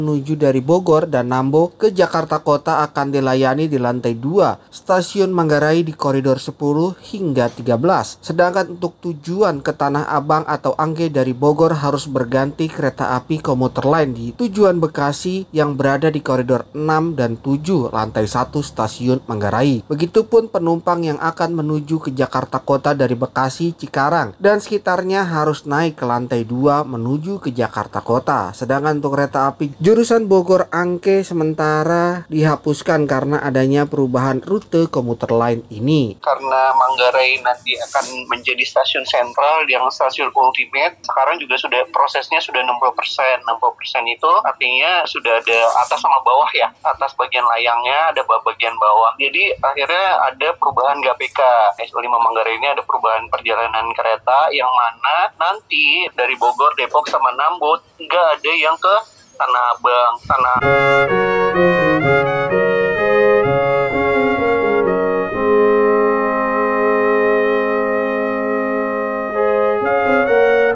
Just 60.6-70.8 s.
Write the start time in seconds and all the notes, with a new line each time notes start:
60.60 C#3 G#4 C#5 F5
61.07 F#3 F#4 A#4 C#5
61.53 F3 C5 D#5
61.77 D#3
61.99 C#3 G#4 C#5 F5
62.25 F#5
62.49 F#3 A#4 D#5
62.96 G#3 G#4 C5
63.42 C#3 C#5 F5
63.90 C#4 G#4
64.13 C4
64.38 A#3 A#4
64.61 G#3
64.83 F#3 D#5
65.30 G#3 C4 G#4
69.32 G#4 C5
69.81 C#4 C#5 F5
70.05 C4
70.25 A#3 A#4 F#5